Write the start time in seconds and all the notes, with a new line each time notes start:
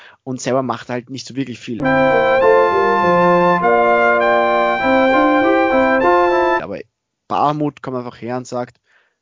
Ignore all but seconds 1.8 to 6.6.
1.80 C4 E4 C5 G5
2.10 A#3
2.40 A3 F4 A5
2.71 G3 A#4
3.00 F3 C5
3.61 A#3 D5 F5
4.20 G5
4.79 C4 E4 C5
5.12 D4 F4
5.40 E4 G4
5.71 C4 E4
6.00 F4 A5
6.31 E4